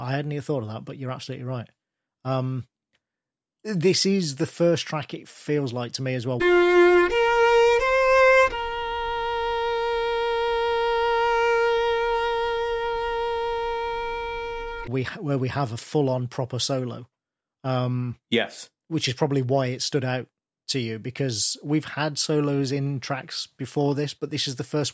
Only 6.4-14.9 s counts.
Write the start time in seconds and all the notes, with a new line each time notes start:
6.40 F4
7.09 A#4
7.79 C5
8.50 A#4